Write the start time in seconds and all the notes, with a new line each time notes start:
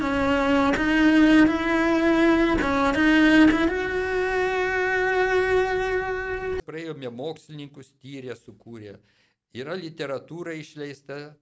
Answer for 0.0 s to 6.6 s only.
0.00 C#4
0.76 D#4
1.47 E4
2.61 C#4
2.94 D#4
3.51 E4
3.68 F#4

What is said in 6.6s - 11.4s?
praėjome mokslininkus, tyrė, sukūrė Yra literatūra išleista,